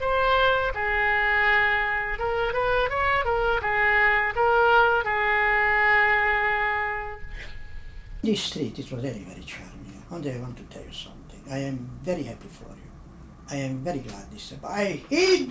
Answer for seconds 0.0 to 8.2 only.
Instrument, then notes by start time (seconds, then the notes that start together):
oboe
0.00 C5
0.74 G#4
2.19 A#4
2.53 B4
2.89 C#5
3.24 A#4
3.61 G#4
4.35 A#4
5.04 G#4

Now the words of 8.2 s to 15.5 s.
this street, it was very, very charming. One day I want to tell you something. I am very happy for you. I am very glad this happened. I hate